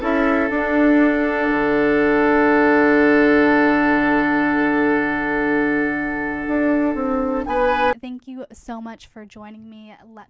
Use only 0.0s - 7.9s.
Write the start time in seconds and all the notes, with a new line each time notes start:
0.00 C#4 E4 A4 E5
0.47 D4 F#5
1.49 D3
6.47 D4
6.94 C4
7.46 B3 B4 G#5